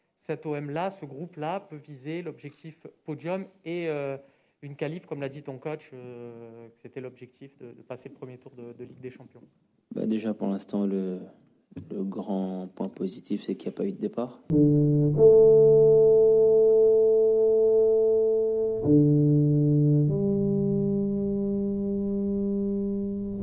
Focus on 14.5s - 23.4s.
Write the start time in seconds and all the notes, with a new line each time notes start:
14.50 D3
15.16 A3
18.84 D3
20.08 G3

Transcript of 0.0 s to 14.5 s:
cet OM-là, ce groupe-là, peut viser l'objectif podium et euh, une qualif, comme l'a dit ton coach, euh, c'était l'objectif de, passer le premier tour de, Ligue des Champions? Bah, déjà, pour l'instant, le, le grand point positif, c'est qu'il n'y a pas eu de départ.